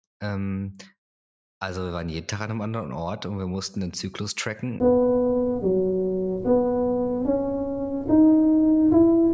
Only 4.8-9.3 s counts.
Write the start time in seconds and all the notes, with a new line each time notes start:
4.80 B3
5.62 F#3
6.44 B3
7.24 C#4
8.08 D#4
8.91 E4